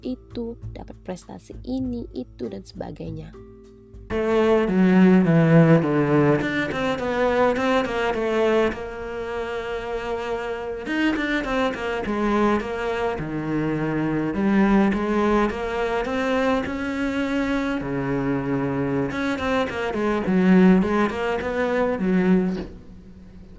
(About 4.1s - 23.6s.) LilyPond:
\new Staff \with { instrumentName = "cello" } { \time 4/4 \tempo 4 = 104 a4 fis4 e4 d4 | d'8 c'8 b4 c'8 ais8 a4 | ais2.~ ais8. dis'16~ | dis'16 d'8 c'8 ais8 gis4 ais4 dis16~ |
dis4.~ dis16 g4 gis4 ais16~ | ais8. c'4 cis'2 cis16~ | cis2 cis'8 c'8 ais8 gis8 | fis4 gis8 ais8 b4 fis4 | }